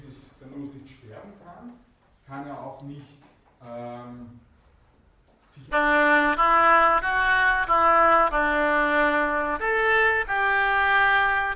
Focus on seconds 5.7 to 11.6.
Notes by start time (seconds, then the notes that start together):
5.71 D4
6.36 E4
7.01 F#4
7.67 E4
8.30 D4
9.59 A4
10.27 G4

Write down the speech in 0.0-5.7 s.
das, der Nus nicht sterben kann, kann er auch nicht ähm, sich